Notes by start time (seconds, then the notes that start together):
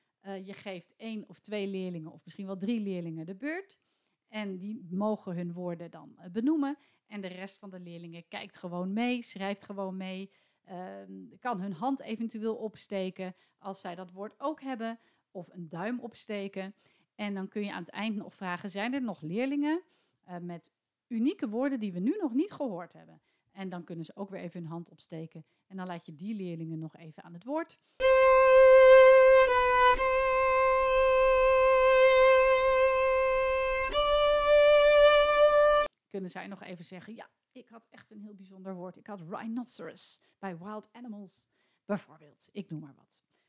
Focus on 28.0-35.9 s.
28.00 C5
29.48 B4
29.97 C5
33.92 D5